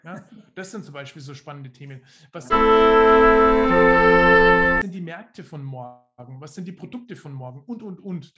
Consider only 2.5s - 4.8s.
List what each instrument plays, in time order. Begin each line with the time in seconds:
2.50 bassoon A3, viola C4, oboe E4, clarinet A4
3.68 bassoon F3, oboe A4